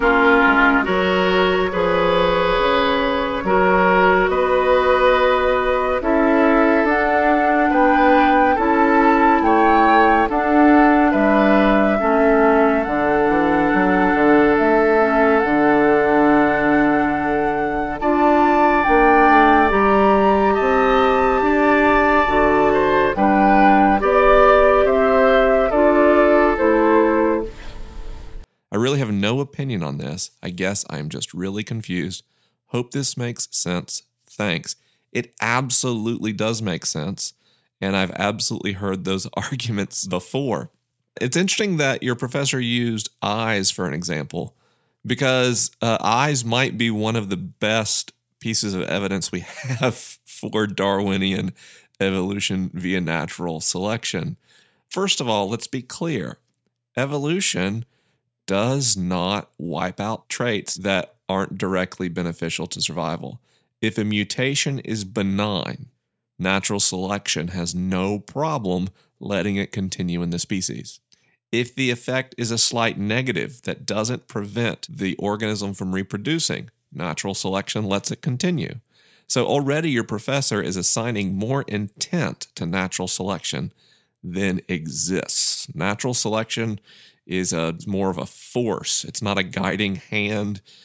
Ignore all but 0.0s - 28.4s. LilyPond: <<
  \new Staff \with { instrumentName = "flute" } { \time 4/4 \tempo 4 = 70 ais'4 cis''2.~ | cis''4 dis''2 e''4 | fis''4 g''4 a''4 g''4 | fis''4 e''2 fis''4~ |
fis''4 e''4 fis''2~ | fis''4 a''4 g''4 ais''4 | a''2. g''4 | d''4 e''4 d''4 c''4 | }
  \new Staff \with { instrumentName = "oboe" } { \time 4/4 f'4 ais'4 b'2 | ais'4 b'2 a'4~ | a'4 b'4 a'4 cis''4 | a'4 b'4 a'2~ |
a'1~ | a'4 d''2. | dis''4 d''4. c''8 b'4 | d''4 c''4 a'2 | }
  \new Staff \with { instrumentName = "clarinet" } { \time 4/4 cis'4 fis'4 gis'2 | fis'2. e'4 | d'2 e'2 | d'2 cis'4 d'4~ |
d'4. cis'8 d'2~ | d'4 f'4 d'4 g'4~ | g'2 fis'4 d'4 | g'2 f'4 e'4 | }
  \new Staff \with { instrumentName = "bassoon" } { \time 4/4 ais8 gis8 fis4 f4 cis4 | fis4 b2 cis'4 | d'4 b4 cis'4 a4 | d'4 g4 a4 d8 e8 |
fis8 d8 a4 d2~ | d4 d'4 ais8 a8 g4 | c'4 d'4 d4 g4 | b4 c'4 d'4 a4 | }
>>